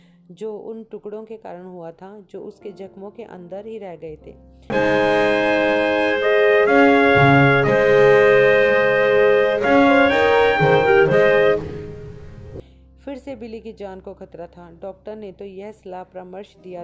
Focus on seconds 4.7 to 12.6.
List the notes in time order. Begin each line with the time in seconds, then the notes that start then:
4.70 G#3 D#4 C5 G#5
6.21 G#4 D#5
6.66 C#4 C#5 F5
7.16 C#3
7.63 G#3 C5 D#5
9.60 C#4 C#5 F5
9.87 C5
10.09 D#4 A#4 G5
10.57 D#3 G#4 C5
10.85 G4 A#4
11.06 G#3 G#4 C5 D#5